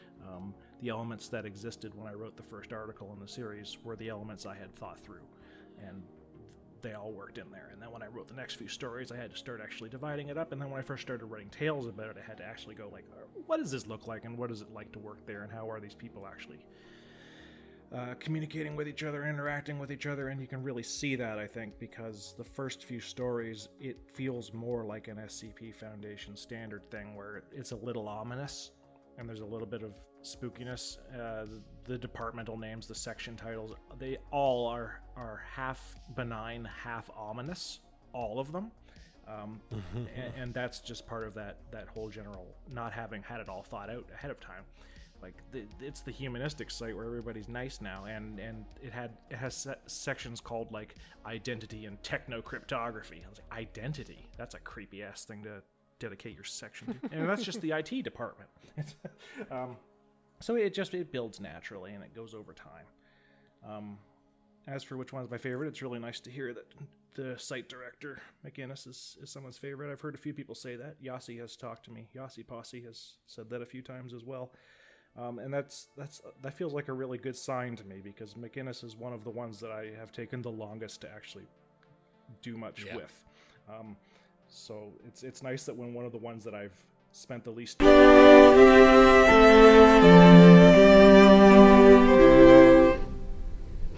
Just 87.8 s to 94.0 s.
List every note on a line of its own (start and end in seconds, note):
87.80 88.54 B3
87.80 88.53 D4
87.80 89.26 G4
87.80 88.55 D5
88.54 91.47 C4
88.54 89.28 C4
88.54 90.01 E5
89.26 90.01 A3
89.26 90.72 A4
90.01 90.73 F3
90.01 92.03 D5
90.73 92.17 G3
90.73 92.94 G4
91.49 92.19 B3
92.06 92.98 C5
92.17 92.90 C3
92.17 92.92 E4